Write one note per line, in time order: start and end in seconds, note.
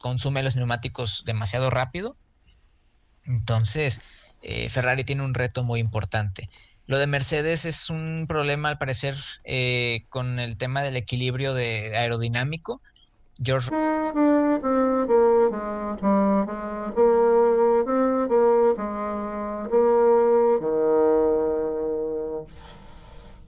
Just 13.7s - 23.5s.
13.70 14.13 D#4
14.13 14.59 D4
14.62 15.07 C4
15.07 15.50 A#3
15.50 15.96 G#3
16.01 16.45 G3
16.45 16.91 G#3
16.95 17.85 A#3
17.85 18.28 C4
18.28 18.74 A#3
18.77 19.69 G#3
19.70 20.59 A#3
20.59 22.44 D#3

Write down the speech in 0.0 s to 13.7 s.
consume los neumáticos demasiado rápido. Entonces, eh, Ferrari tiene un reto muy importante. Lo de Mercedes es un problema, al parecer, eh, con el tema del equilibrio de aerodinámico. George